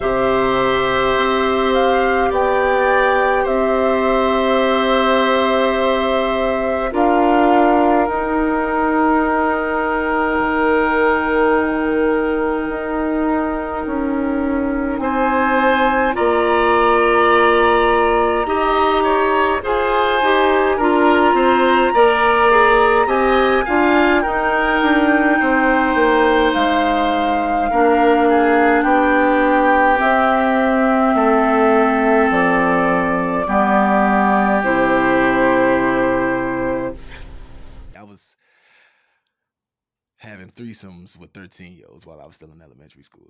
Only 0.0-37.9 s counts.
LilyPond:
<<
  \new Staff \with { instrumentName = "flute" } { \time 4/4 \tempo 4 = 52 e''4. f''8 g''4 e''4~ | e''2 f''4 g''4~ | g''1~ | g''4 gis''4 ais''2~ |
ais''4 gis''4 ais''2 | gis''4 g''2 f''4~ | f''4 g''4 e''2 | d''2 c''2 | }
  \new Staff \with { instrumentName = "oboe" } { \time 4/4 c''2 d''4 c''4~ | c''2 ais'2~ | ais'1~ | ais'4 c''4 d''2 |
dis''8 cis''8 c''4 ais'8 c''8 d''4 | dis''8 f''8 ais'4 c''2 | ais'8 gis'8 g'2 a'4~ | a'4 g'2. | }
  \new Staff \with { instrumentName = "clarinet" } { \time 4/4 g'1~ | g'2 f'4 dis'4~ | dis'1~ | dis'2 f'2 |
g'4 gis'8 g'8 f'4 ais'8 gis'8 | g'8 f'8 dis'2. | d'2 c'2~ | c'4 b4 e'2 | }
  \new Staff \with { instrumentName = "bassoon" } { \time 4/4 c4 c'4 b4 c'4~ | c'2 d'4 dis'4~ | dis'4 dis2 dis'4 | cis'4 c'4 ais2 |
dis'4 f'8 dis'8 d'8 c'8 ais4 | c'8 d'8 dis'8 d'8 c'8 ais8 gis4 | ais4 b4 c'4 a4 | f4 g4 c2 | }
>>